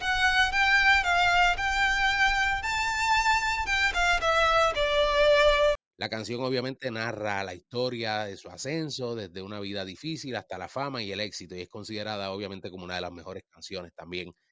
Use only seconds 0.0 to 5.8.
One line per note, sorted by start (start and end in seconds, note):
0.00 0.52 F#5
0.52 1.03 G5
1.03 1.56 F5
1.57 2.62 G5
2.62 3.66 A5
3.66 3.92 G5
3.94 4.20 F5
4.20 4.73 E5
4.75 5.75 D5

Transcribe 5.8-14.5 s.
La canción obviamente narra la historia de su ascenso desde una vida difícil hasta la fama y el éxito y es considerada obviamente como una de las mejores canciones también